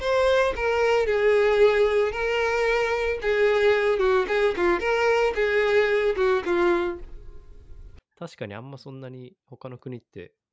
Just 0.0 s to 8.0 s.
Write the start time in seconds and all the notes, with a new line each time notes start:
0.00 C5
0.56 A#4
1.06 G#4
2.11 A#4
3.22 G#4
3.99 F#4
4.28 G#4
4.56 F4
4.79 A#4
5.35 G#4
6.16 F#4
6.45 F4